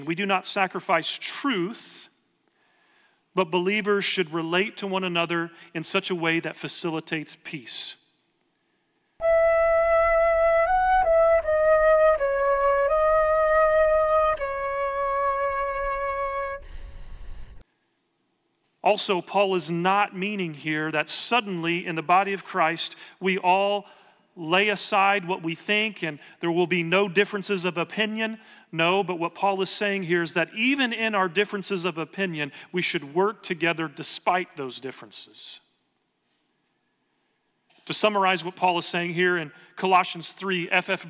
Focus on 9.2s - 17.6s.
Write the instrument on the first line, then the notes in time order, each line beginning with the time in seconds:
flute
9.20 E5
10.66 F#5
11.04 E5
11.43 D#5
12.18 C#5
12.88 D#5
14.39 C#5